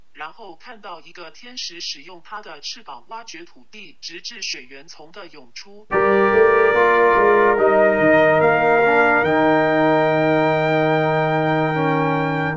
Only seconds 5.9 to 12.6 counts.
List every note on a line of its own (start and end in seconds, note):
5.90 6.32 G3
5.90 6.74 G4
5.90 12.56 A#4
5.90 7.58 D5
6.32 6.74 A3
6.74 7.15 A#3
6.74 7.57 F4
7.16 7.58 G#3
7.57 7.99 G3
7.57 8.82 D#4
7.57 8.40 D#5
7.99 8.40 D#3
8.40 9.22 A#3
8.40 9.24 F5
8.85 9.24 D4
9.22 12.56 D#3
9.22 11.74 D#4
9.22 12.56 G5
11.74 12.56 C#4